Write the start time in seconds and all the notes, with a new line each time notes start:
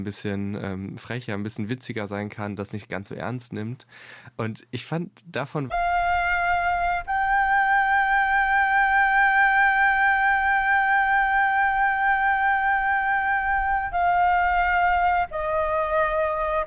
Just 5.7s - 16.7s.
5.70 F5
7.06 G5
13.92 F5
15.30 D#5